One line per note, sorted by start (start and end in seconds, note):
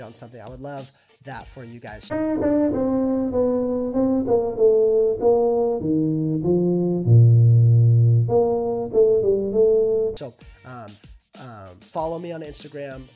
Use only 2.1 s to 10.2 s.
2.10 2.40 D#4
2.41 2.72 D4
2.72 3.32 C4
3.32 3.93 B3
3.93 4.24 C4
4.27 4.56 A#3
4.56 5.18 A3
5.20 5.80 A#3
5.80 6.42 D#3
6.43 7.05 F3
7.05 8.28 A#2
8.28 8.90 A#3
8.93 9.22 A3
9.22 9.52 G3
9.52 10.14 A3